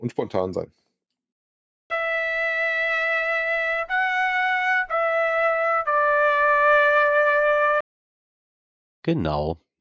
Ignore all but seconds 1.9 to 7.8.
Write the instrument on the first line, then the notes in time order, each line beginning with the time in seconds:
trumpet
1.90 E5
3.88 F#5
4.89 E5
5.85 D5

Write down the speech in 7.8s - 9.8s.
Genau,